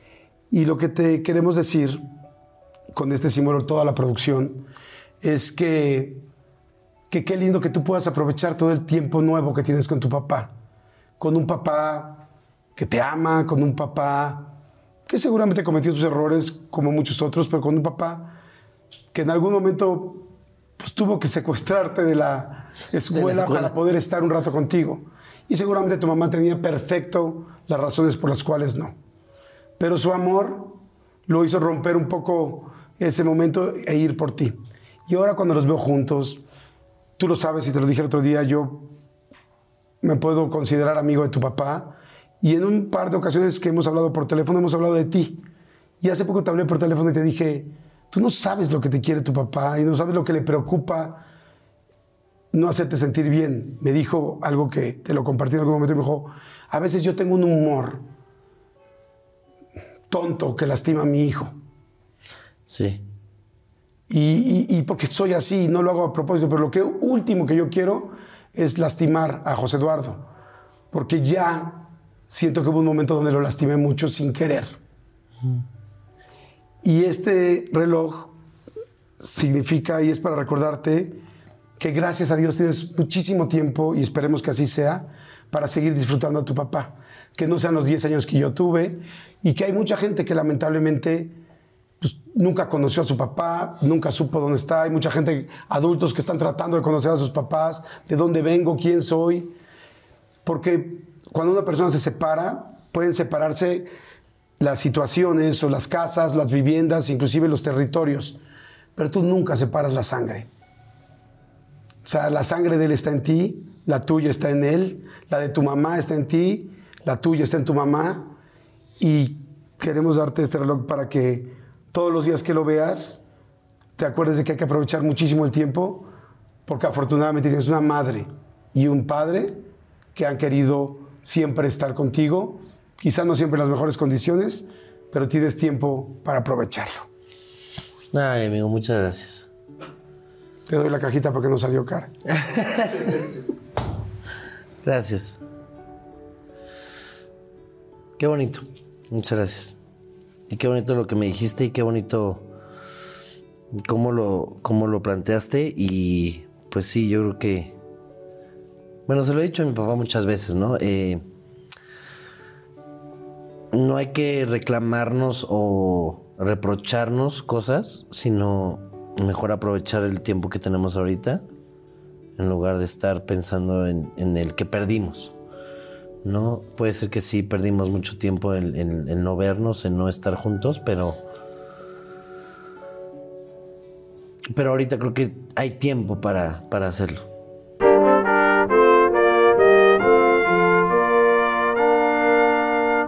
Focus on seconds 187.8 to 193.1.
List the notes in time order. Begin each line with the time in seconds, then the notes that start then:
187.80 G3 A#3 D4 G4
188.01 C4 A4
188.21 D4 G4 A#4
188.68 A3 C4 F4 C5
189.09 A#3 D5
189.56 G3 G4 D#5
189.99 A3 C4 F4 F5
190.44 F3 F4 A4
190.89 A#3 A#4 D5
191.75 D4 F5